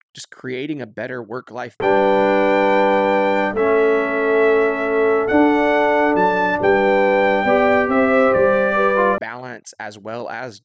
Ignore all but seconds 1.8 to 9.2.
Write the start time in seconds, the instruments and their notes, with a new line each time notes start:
1.80 tuba G3, trombone D4, horn B4, trumpet G5
3.53 tuba A3, trombone C#4, horn A4, trumpet E5
5.27 trombone D4, tuba D4, trumpet F#5
6.15 tuba F#3, trumpet A5
6.60 tuba G3, horn B4, trumpet G5
7.44 tuba B3, trombone G4, horn D5
7.88 tuba C4, horn C5, trumpet E5
8.33 tuba G3, trumpet D5
8.75 horn B4
8.96 trombone F4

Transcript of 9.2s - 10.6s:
balance as well as